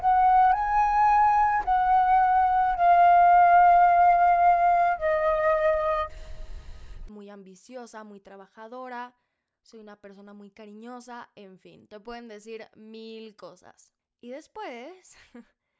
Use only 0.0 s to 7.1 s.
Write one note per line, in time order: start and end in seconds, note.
0.00 0.52 F#5
0.52 1.63 G#5
1.64 2.75 F#5
2.75 4.97 F5
4.97 6.09 D#5